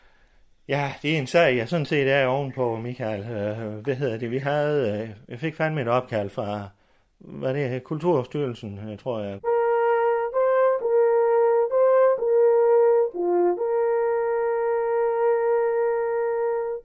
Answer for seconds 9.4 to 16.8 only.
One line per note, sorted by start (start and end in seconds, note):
9.43 10.32 A#4
10.32 10.79 C5
10.81 11.70 A#4
11.70 12.17 C5
12.18 13.11 A#4
13.14 13.57 F4
13.57 16.82 A#4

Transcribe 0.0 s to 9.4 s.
ja, det er en sag, jeg sådan set er ovenpå, Michael. Øh, hvad hedder det? Vi havde... Øh, jeg fik fandme et opkald fra... Hvad det er? Kulturstyrelsen, jeg tror jeg.